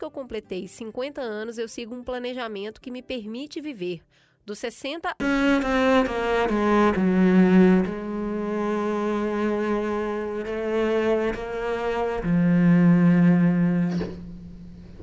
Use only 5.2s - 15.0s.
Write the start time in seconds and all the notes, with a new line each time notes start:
5.20 C#4
5.62 C4
6.06 A#3
6.49 G#3
6.96 F#3
7.85 G#3
10.45 A3
11.34 A#3
12.23 F3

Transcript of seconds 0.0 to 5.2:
que eu completei 50 anos, eu sigo um planejamento que me permite viver dos 60